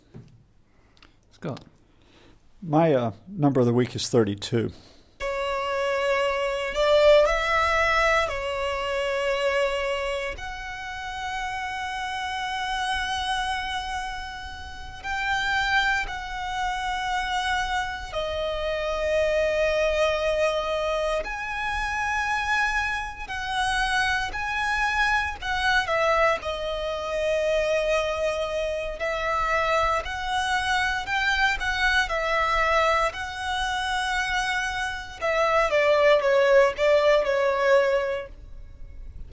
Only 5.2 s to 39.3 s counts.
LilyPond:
\new Staff \with { instrumentName = "violin" } { \time 4/4 \tempo 4 = 58 cis''4. d''8 e''4 cis''4~ | cis''4 fis''2.~ | fis''4. g''4 fis''4.~ | fis''8 dis''2. gis''8~ |
gis''4. fis''4 gis''4 fis''8 | e''8 dis''2~ dis''8 e''4 | fis''4 g''8 fis''8 e''4 fis''4~ | fis''4 e''8 d''8 cis''8 d''8 cis''4 | }